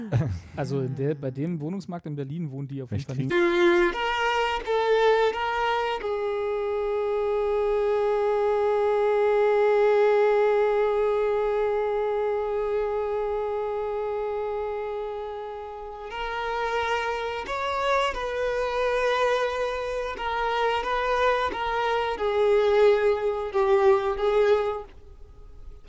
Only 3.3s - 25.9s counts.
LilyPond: \new Staff \with { instrumentName = "violin" } { \time 4/4 \tempo 4 = 89 f'4 ais'4 a'4 ais'4 | gis'1~ | gis'1~ | gis'1~ |
gis'2. ais'4~ | ais'4 cis''4 b'2~ | b'4 ais'4 b'4 ais'4 | gis'2 g'4 gis'4 | }